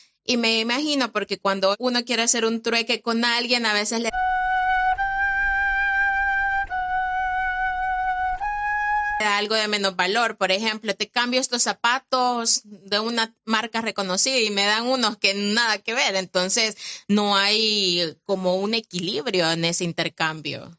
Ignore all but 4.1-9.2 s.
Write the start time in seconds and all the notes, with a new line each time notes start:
4.10 F#5
4.97 G5
6.69 F#5
8.39 G#5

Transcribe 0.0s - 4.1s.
y me imagino porque cuando uno quiere hacer un trueque con alguien, a veces le